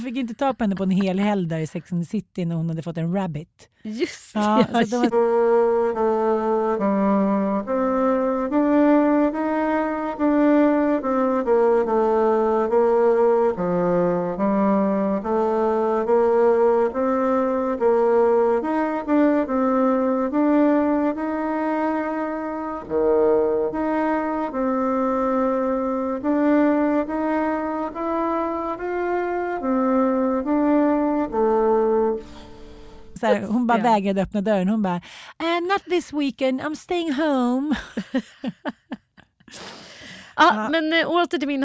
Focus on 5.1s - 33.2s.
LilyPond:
\new Staff \with { instrumentName = "bassoon" } { \time 4/4 \tempo 4 = 71 ais4 a4 g4 c'4 | d'4 dis'4 d'4 c'8 ais8 | a4 ais4 f4 g4 | a4 ais4 c'4 ais4 |
dis'8 d'8 c'4 d'4 dis'4~ | dis'4 dis4 dis'4 c'4~ | c'4 d'4 dis'4 e'4 | f'4 c'4 d'4 a4 | }